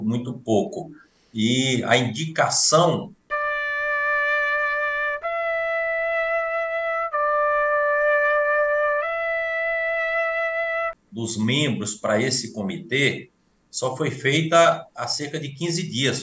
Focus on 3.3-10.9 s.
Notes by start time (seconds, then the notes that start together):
3.30 D5
5.22 E5
7.11 D5
9.01 E5